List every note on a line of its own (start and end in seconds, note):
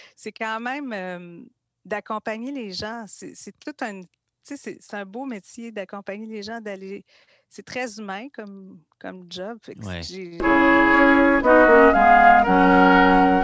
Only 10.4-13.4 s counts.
10.40 10.91 C#3
10.40 11.42 E4
10.40 11.43 G#4
10.40 11.42 C#5
10.91 11.41 C#4
11.41 11.66 B3
11.41 11.68 D#4
11.41 11.93 F#4
11.41 11.93 D#5
11.66 11.91 A#3
11.66 11.93 C#4
11.93 12.46 G#3
11.93 12.45 B3
11.93 12.43 G#4
11.93 12.44 F5
12.43 13.44 F#3
12.43 13.44 C#4
12.43 13.44 A#4
12.43 13.44 F#5